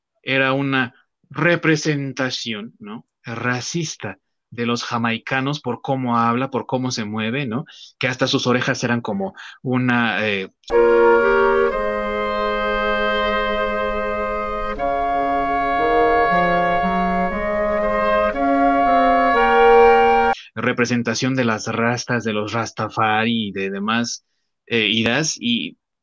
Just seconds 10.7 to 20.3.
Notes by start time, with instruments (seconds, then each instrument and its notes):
10.70 bassoon A#3, clarinet F4, oboe A#4, flute C#5
11.20 clarinet G4
11.70 bassoon G#3, clarinet G#4, oboe C5, flute D#5
14.76 bassoon C#3, oboe C#5, flute F5
15.77 bassoon D#3
16.30 bassoon F3
16.81 bassoon F#3
17.30 bassoon G#3, flute D#5
17.81 oboe C5
18.32 bassoon C#4, oboe C#5, flute F5
18.84 bassoon C4
19.33 bassoon A#3, clarinet A#4, flute G5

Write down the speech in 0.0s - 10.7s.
era una representación, ¿no? Racista de los jamaicanos por cómo habla, por cómo se mueve, ¿no? Que hasta sus orejas eran como una eh,